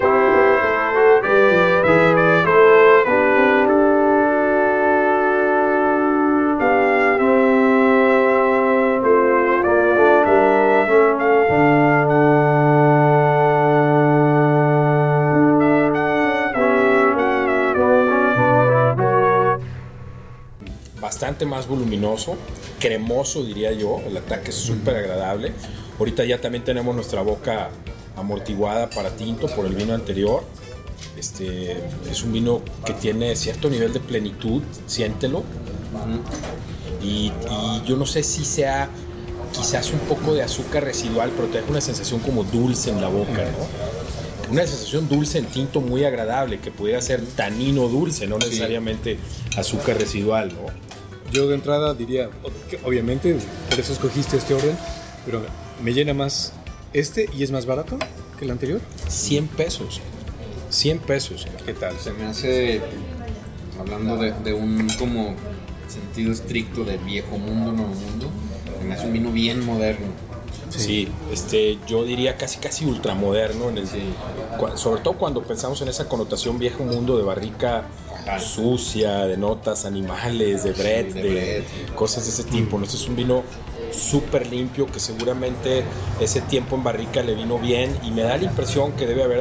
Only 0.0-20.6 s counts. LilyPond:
<<
  \new Staff \with { instrumentName = "trumpet" } { \time 4/4 \tempo 4 = 98 c''2 d''4 e''8 d''8 | c''4 b'4 a'2~ | a'2~ a'8. f''4 e''16~ | e''2~ e''8. c''4 d''16~ |
d''8. e''4. f''4. fis''16~ | fis''1~ | fis''4. e''8 fis''4 e''4 | fis''8 e''8 d''2 cis''4 | }
  \new Staff \with { instrumentName = "horn" } { \time 4/4 g'4 a'4 b'2 | a'4 g'2 fis'4~ | fis'2~ fis'8. g'4~ g'16~ | g'2~ g'8. f'4~ f'16~ |
f'8. ais'4 a'2~ a'16~ | a'1~ | a'2. g'4 | fis'2 b'4 ais'4 | }
  \new Staff \with { instrumentName = "trombone" } { \time 4/4 e'4. fis'8 g'4 gis'4 | e'4 d'2.~ | d'2.~ d'8. c'16~ | c'2.~ c'8. ais16~ |
ais16 d'4. cis'4 d'4~ d'16~ | d'1~ | d'2. cis'4~ | cis'4 b8 cis'8 d'8 e'8 fis'4 | }
  \new Staff \with { instrumentName = "tuba" } { \time 4/4 c'8 b8 a4 g8 f8 e4 | a4 b8 c'8 d'2~ | d'2~ d'8. b4 c'16~ | c'2~ c'8. a4 ais16~ |
ais16 a8 g4 a4 d4~ d16~ | d1~ | d4 d'4. cis'8 b4 | ais4 b4 b,4 fis4 | }
>>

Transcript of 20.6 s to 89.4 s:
bastante más voluminoso, cremoso diría yo, el ataque es súper agradable. Ahorita ya también tenemos nuestra boca amortiguada para tinto por el vino anterior. Este es un vino que tiene cierto nivel de plenitud, siéntelo. Y, y yo no sé si sea quizás un poco de azúcar residual, pero te deja una sensación como dulce en la boca, ¿no? Una sensación dulce en tinto muy agradable, que pudiera ser tanino dulce, no necesariamente azúcar residual, ¿no? Yo de entrada diría, obviamente, por eso escogiste este orden, pero me llena más este y es más barato que el anterior. 100 pesos. 100 pesos. ¿Qué tal? Se me hace, hablando de, de un como sentido estricto de viejo mundo, nuevo mundo, me hace un vino bien moderno. Sí, este, yo diría casi casi ultramoderno, en el, sobre todo cuando pensamos en esa connotación viejo mundo de barrica Ajá. sucia, de notas animales, de bret, de de, bret. cosas de ese tipo. ¿no? Este es un vino súper limpio que seguramente ese tiempo en barrica le vino bien y me da la impresión que debe haber